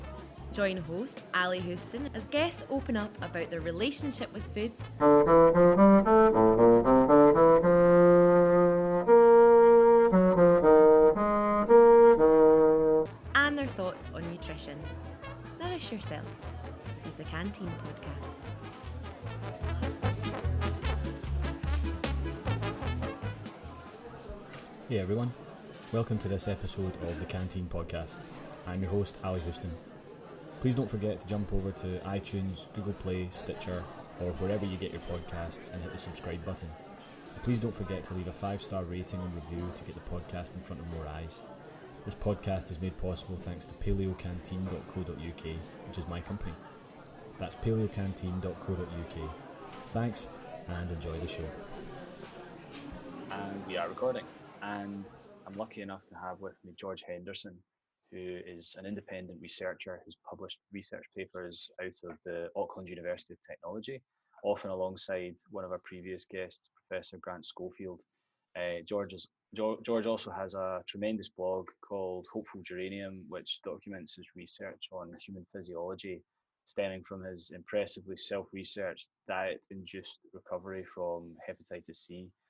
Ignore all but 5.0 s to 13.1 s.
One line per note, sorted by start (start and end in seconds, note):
5.00 5.24 D3
5.25 5.51 E3
5.53 5.76 F3
5.76 6.02 G3
6.04 6.30 A3
6.33 6.56 A2
6.56 6.82 A#2
6.83 7.07 C3
7.07 7.33 D3
7.33 7.59 E3
7.62 9.05 F3
9.06 10.10 A#3
10.11 10.35 F#3
10.35 10.61 F3
10.61 11.13 D#3
11.14 11.66 G#3
11.67 12.16 A#3
12.16 13.06 D#3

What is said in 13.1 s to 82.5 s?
and their thoughts on nutrition. Nourish yourself with the Canteen Podcast. Hey everyone, welcome to this episode of the Canteen Podcast. I'm your host, Ally Houston. Please don't forget to jump over to iTunes, Google Play, Stitcher, or wherever you get your podcasts and hit the subscribe button. Please don't forget to leave a five star rating and review to get the podcast in front of more eyes. This podcast is made possible thanks to paleocanteen.co.uk, which is my company. That's paleocanteen.co.uk. Thanks and enjoy the show. And we are recording. And I'm lucky enough to have with me George Henderson, who is an independent researcher who's published research papers out of the Auckland University of Technology, often alongside one of our previous guests, Professor Grant Schofield. Uh, George, George also has a tremendous blog called Hopeful Geranium, which documents his research on human physiology, stemming from his impressively self-researched diet-induced recovery from hepatitis C,